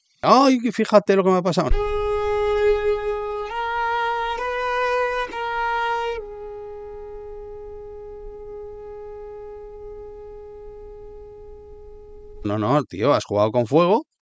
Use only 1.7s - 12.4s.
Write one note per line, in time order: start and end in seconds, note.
1.72 3.49 G#4
3.49 4.38 A#4
4.38 5.27 B4
5.31 6.17 A#4
6.17 12.44 G#4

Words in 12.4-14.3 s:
No, no, tío, has jugado con fuego.